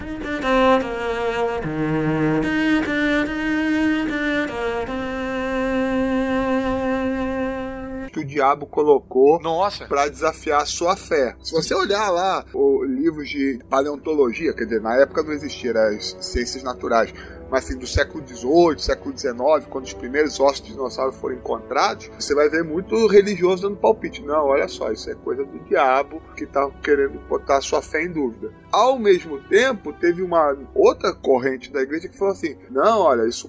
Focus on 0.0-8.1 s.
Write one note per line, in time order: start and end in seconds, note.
0.00 0.20 D#4
0.23 0.42 D4
0.42 0.81 C4
0.81 1.62 A#3
1.63 2.43 D#3
2.43 2.83 D#4
2.86 3.26 D4
3.26 4.07 D#4
4.09 4.48 D4
4.48 4.87 A#3
4.87 8.08 C4